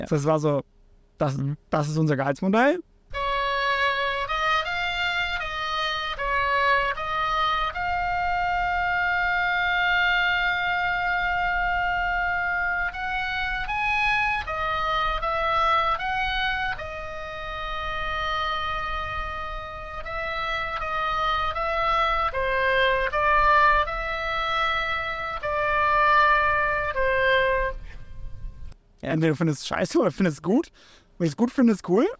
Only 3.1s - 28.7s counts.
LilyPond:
\new Staff \with { instrumentName = "oboe" } { \time 4/4 \tempo 4 = 78 cis''4. dis''8 f''4 dis''4 | cis''4 dis''4 f''2~ | f''1~ | f''8. fis''4 gis''4 dis''4 e''16~ |
e''8. fis''4 dis''2~ dis''16~ | dis''2 e''4 dis''4 | e''4 c''4 d''4 e''4~ | e''4 d''2 c''4 | }